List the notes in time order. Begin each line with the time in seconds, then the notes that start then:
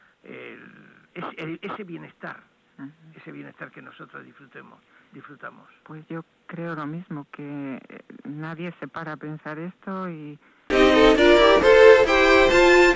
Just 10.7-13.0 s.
10.70 C4 D#4 G4 D#5
10.94 A4
11.15 D4 F4 A#4 D5
11.35 E4 G4
11.61 F4 A4 C5
12.04 E4 G4 C5 G5
12.49 F4 A5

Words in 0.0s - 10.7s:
ese bienestar, ese bienestar que nosotros disfrutemos? Disfrutamos. Pues yo creo lo mismo, que eh, nadie se para a pensar esto y